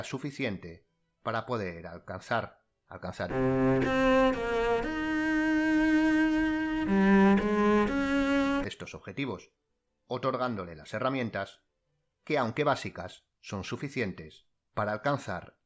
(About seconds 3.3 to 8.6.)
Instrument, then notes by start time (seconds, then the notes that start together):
cello
3.30 C3
3.84 C4
4.33 A#3
4.83 D#4
6.86 G3
7.39 G#3
7.87 C#4